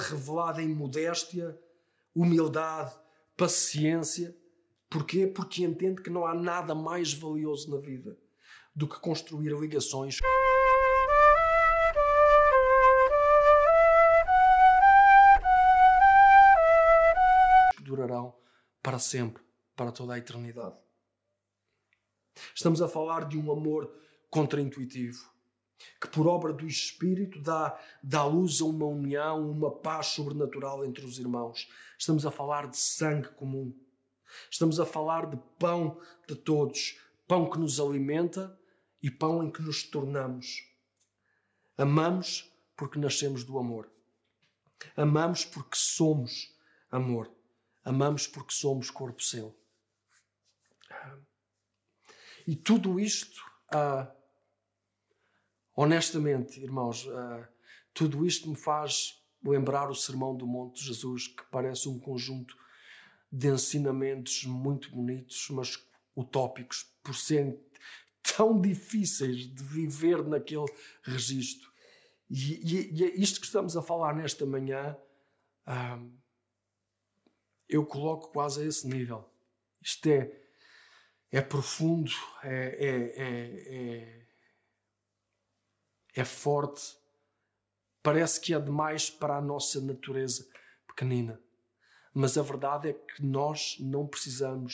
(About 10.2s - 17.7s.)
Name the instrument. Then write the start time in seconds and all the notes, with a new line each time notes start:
flute
10.22 C5
11.07 D5
11.35 E5
11.95 D5
12.51 C5
13.09 D5
13.65 E5
14.25 F#5
14.80 G5
15.43 F#5
16.00 G5
16.55 E5
17.14 F#5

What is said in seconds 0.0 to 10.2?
revelado em modéstia, humildade, paciência. Porquê? Porque entende que não há nada mais valioso na vida do que construir ligações